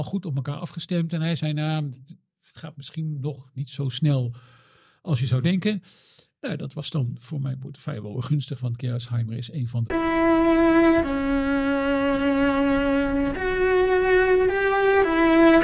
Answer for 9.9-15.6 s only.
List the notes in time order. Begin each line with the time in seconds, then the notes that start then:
9.90 E4
11.03 C#4
13.35 F#4
14.48 G4
15.03 E4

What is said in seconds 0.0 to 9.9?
goed op elkaar afgestemd. En hij zei, nou, het gaat misschien nog niet zo snel als je zou denken. Nou, dat was dan voor mijn portefeuille wel gunstig, want Gerresheimer is een van de